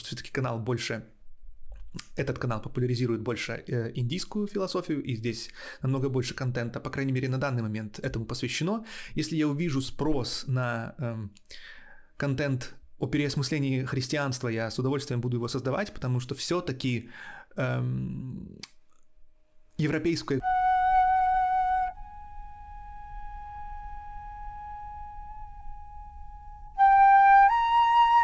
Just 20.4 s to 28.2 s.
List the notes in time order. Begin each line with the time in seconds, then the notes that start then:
20.40 F#5
21.89 G#5
26.76 G5
27.49 A#5